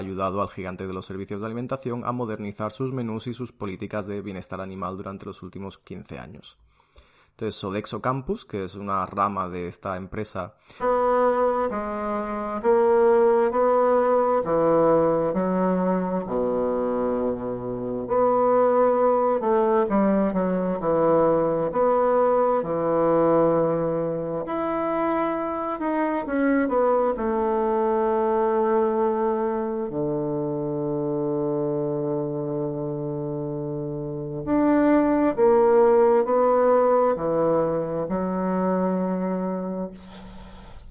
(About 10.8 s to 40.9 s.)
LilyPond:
\new Staff \with { instrumentName = "bassoon" } { \time 4/4 \tempo 4 = 66 b4 gis4 ais4 b4 | e4 fis4 b,2 | b4. a8 g8 fis8 e4 | b4 e2 e'4~ |
e'8 dis'8 cis'8 b8 a2~ | a4 d2.~ | d2 d'4 ais4 | b4 e4 fis2 | }